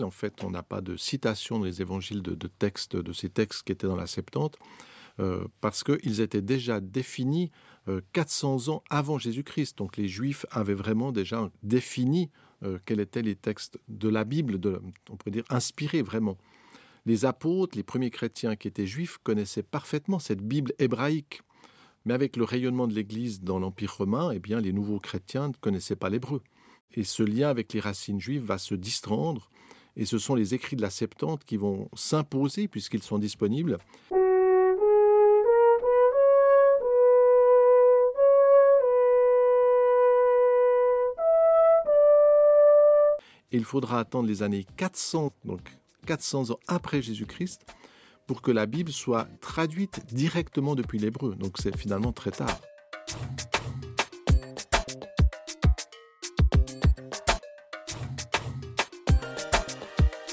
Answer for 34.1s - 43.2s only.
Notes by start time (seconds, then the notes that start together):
34.11 F#4
34.77 G#4
35.44 A#4
35.82 B4
36.11 C#5
36.81 B4
38.14 C#5
38.80 B4
41.17 E5
41.85 D5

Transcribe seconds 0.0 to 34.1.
En fait, on n'a pas de citation dans les évangiles de, textes, de ces textes qui étaient dans la Septante, euh, parce qu'ils étaient déjà définis 400 euh, ans avant Jésus-Christ. Donc les Juifs avaient vraiment déjà défini quels étaient les textes de la Bible, de, on pourrait dire inspirés vraiment. Les apôtres, les premiers chrétiens qui étaient juifs, connaissaient parfaitement cette Bible hébraïque. Mais avec le rayonnement de l'Église dans l'Empire romain, eh bien, les nouveaux chrétiens ne connaissaient pas l'hébreu. Et ce lien avec les racines juives va se distendre, Et ce sont les écrits de la Septante qui vont s'imposer puisqu'ils sont disponibles.